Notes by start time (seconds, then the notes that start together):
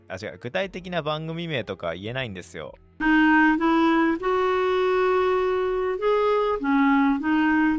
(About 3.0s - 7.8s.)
3.00 D#4
3.57 E4
4.20 F#4
5.98 G#4
6.59 C#4
7.19 D#4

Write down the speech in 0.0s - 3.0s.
あ、違う、具体的な番組名とかは言えないんですよ。